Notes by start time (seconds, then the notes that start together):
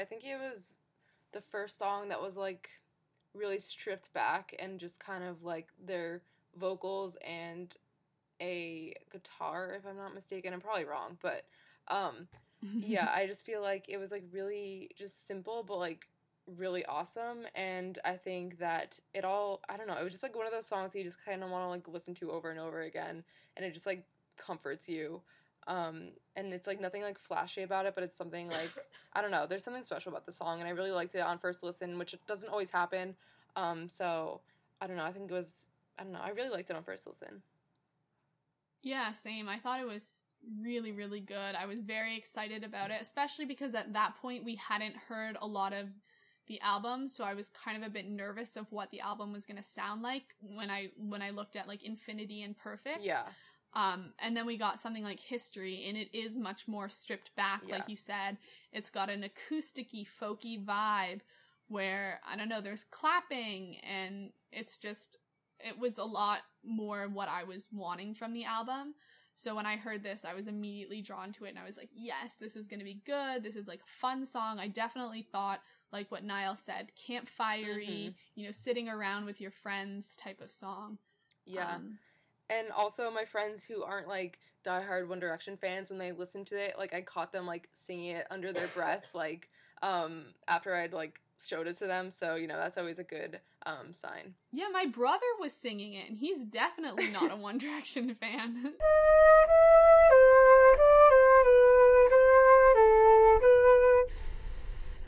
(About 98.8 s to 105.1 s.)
98.80 D#5
99.47 E5
100.10 C5
100.77 D5
101.10 C5
101.43 B4
102.10 C5
102.74 A4
103.41 B4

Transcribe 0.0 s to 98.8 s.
I think it was the first song that was like really stripped back and just kind of like their vocals and a guitar, if I'm not mistaken. I'm probably wrong, but um, yeah, I just feel like it was like really just simple, but like really awesome and i think that it all i don't know it was just like one of those songs that you just kind of want to like listen to over and over again and it just like comforts you um and it's like nothing like flashy about it but it's something like i don't know there's something special about the song and i really liked it on first listen which doesn't always happen um so i don't know i think it was i don't know i really liked it on first listen yeah, same. I thought it was really, really good. I was very excited about it, especially because at that point we hadn't heard a lot of the album so i was kind of a bit nervous of what the album was going to sound like when i when i looked at like infinity and perfect. Yeah. Um and then we got something like history and it is much more stripped back yeah. like you said. It's got an acousticy folky vibe where i don't know there's clapping and it's just it was a lot more what i was wanting from the album so when I heard this, I was immediately drawn to it and I was like, yes, this is going to be good. This is like a fun song. I definitely thought like what Niall said, campfirey, mm-hmm. you know, sitting around with your friends type of song. Yeah. Um, and also my friends who aren't like diehard One Direction fans, when they listened to it, like I caught them like singing it under their breath, like um after I'd like showed it to them. So you know that's always a good um sign. Yeah, my brother was singing it, and he's definitely not a One Direction fan.